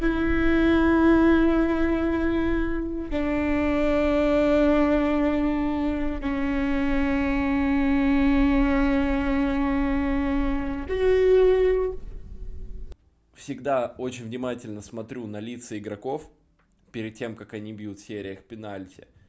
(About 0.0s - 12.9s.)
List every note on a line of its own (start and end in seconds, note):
0.00 3.10 E4
3.10 6.20 D4
6.20 10.86 C#4
10.88 11.92 F#4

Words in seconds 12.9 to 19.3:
всегда очень внимательно смотрю на лица игроков перед тем, как они бьют в сериях пенальти.